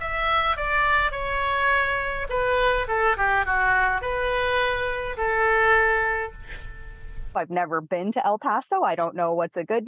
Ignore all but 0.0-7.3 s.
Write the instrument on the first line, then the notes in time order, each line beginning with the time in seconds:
oboe
0.00 E5
0.56 D5
1.11 C#5
2.29 B4
2.87 A4
3.17 G4
3.45 F#4
4.01 B4
5.17 A4